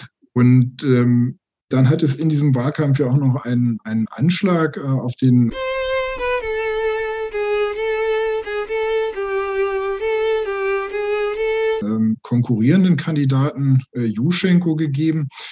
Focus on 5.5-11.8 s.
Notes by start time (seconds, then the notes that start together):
5.52 C5
6.18 B4
6.40 A4
7.31 G#4
7.75 A4
8.44 G#4
8.68 A4
9.14 G4
10.00 A4
10.45 G4
10.91 G#4
11.36 A4